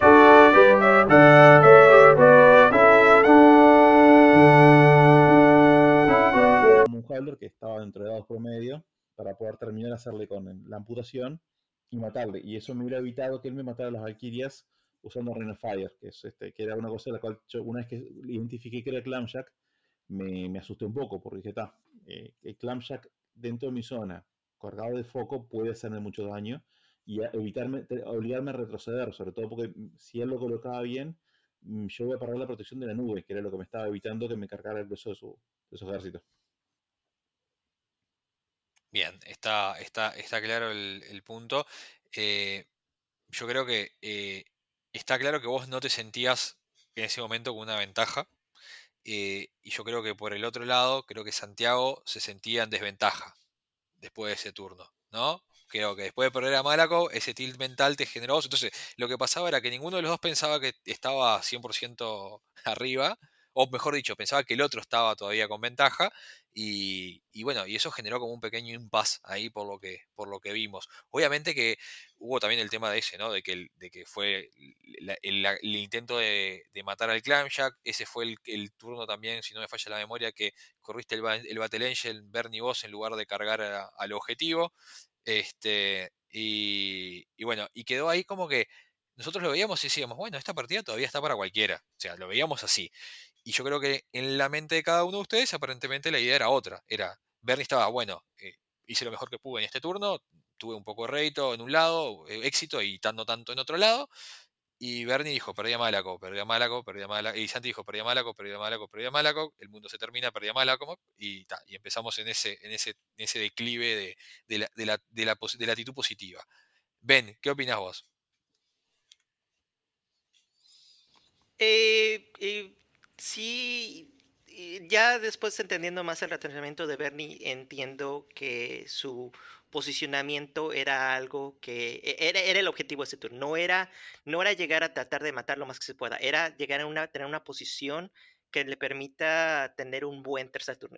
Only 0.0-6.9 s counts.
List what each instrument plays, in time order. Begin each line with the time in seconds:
0.00 tuba D4, trombone F#4, horn A4, trumpet D5
0.53 tuba G3, trombone G4, horn B4
0.80 horn C#5, trumpet E5
1.08 tuba D3, trombone A4, horn D5, trumpet F#5
1.61 tuba A3, horn C#5, trumpet E5
1.89 trombone G4
2.15 tuba B3, trombone F#4, horn B4, trumpet D5
2.70 tuba C#4, trombone E4, horn A4, trumpet E5
3.23 trombone D4, tuba D4, trumpet F#5
4.33 tuba D3
5.27 tuba D4
6.07 tuba C#4, trombone E4
6.33 tuba B3, trombone F#4, horn D5
6.62 tuba A3, horn C#5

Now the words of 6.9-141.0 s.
Moonhowler que estaba dentro de dados promedio para poder terminar de hacerle con la amputación y matarle. Y eso me hubiera evitado que él me matara a las Valkyrias usando Rain of Fire, que, es este, que era una cosa de la cual una vez que identifiqué que era Clamshack, me, me asusté un poco porque dije, está, eh, el Clamshack dentro de mi zona, cargado de foco, puede hacerme mucho daño y evitarme, obligarme a retroceder, sobre todo porque si él lo colocaba bien, yo voy a perder la protección de la nube, que era lo que me estaba evitando que me cargara el peso de su, de ejército. Bien, está, está, está claro el, punto. Eh, yo creo que eh, está claro que vos no te sentías en ese momento con una ventaja. Eh, y yo creo que por el otro lado, creo que Santiago se sentía en desventaja después de ese turno, ¿no? Creo que después de perder a Malaco, ese tilt mental te generó. Entonces, lo que pasaba era que ninguno de los dos pensaba que estaba 100% arriba, o mejor dicho, pensaba que el otro estaba todavía con ventaja, y, bueno, y eso generó como un pequeño impasse ahí por lo que, por lo que vimos. Obviamente que hubo también el tema de ese, ¿no? De que, de que fue el, intento de, matar al Clamshack. Ese fue el, turno también, si no me falla la memoria, que corriste el, Battle Angel, Bernie Boss, en lugar de cargar al objetivo. Este, y, y bueno, y quedó ahí como que nosotros lo veíamos y decíamos, bueno, esta partida todavía está para cualquiera. O sea, lo veíamos así. Y yo creo que en la mente de cada uno de ustedes, aparentemente la idea era otra. Era, Bernie estaba, bueno, eh, hice lo mejor que pude en este turno, tuve un poco de rédito en un lado, eh, éxito y tanto tanto en otro lado. Y Bernie dijo, perdí a Malaco, perdí a Malaco, perdí a Malaco. Y Santi dijo, perdí a Malaco, perdí a Malaco, perdí a Malaco. El mundo se termina, perdí a Malaco. Y, y empezamos en ese, en ese, en ese declive de, de, la, de, la, de, la, de la actitud positiva. Ben, ¿qué opinas vos? Eh, eh, sí, ya después entendiendo más el retenimiento de Bernie, entiendo que su posicionamiento era algo que e, era, era el objetivo de ese turno. No era, no era llegar a tratar de matar lo más que se pueda, era llegar a una, tener una posición que le permita tener un buen tercer turno.